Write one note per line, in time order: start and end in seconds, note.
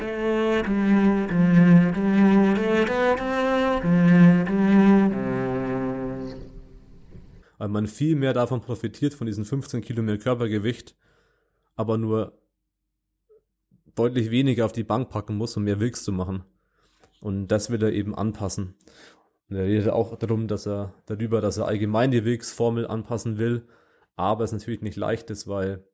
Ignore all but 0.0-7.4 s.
0.00 0.64 A3
0.65 1.29 G3
1.30 1.93 F3
1.93 2.56 G3
2.56 2.87 A3
2.87 3.17 B3
3.17 3.81 C4
3.82 4.46 F3
4.47 5.10 G3
5.10 6.38 C3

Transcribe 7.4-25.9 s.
weil man viel mehr davon profitiert, von diesen 15 Kilo mehr Körpergewicht, aber nur deutlich weniger auf die Bank packen muss, um mehr Wilks zu machen. Und das will er eben anpassen. Und er redet auch darum, dass er darüber, dass er allgemein die Wilks-Formel anpassen will, aber es natürlich nicht leicht ist, weil